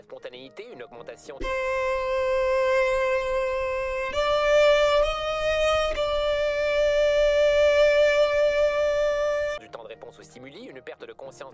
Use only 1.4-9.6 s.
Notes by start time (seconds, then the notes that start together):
1.42 C5
4.12 D5
5.03 D#5
5.95 D5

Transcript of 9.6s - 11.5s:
du temps de réponse aux stimuli, une perte de conscience